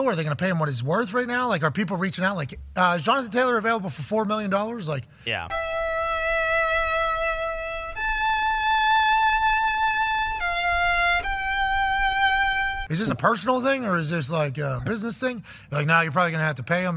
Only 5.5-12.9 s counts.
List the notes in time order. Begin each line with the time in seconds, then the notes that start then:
5.50 E5
7.95 A5
10.40 F5
11.23 G5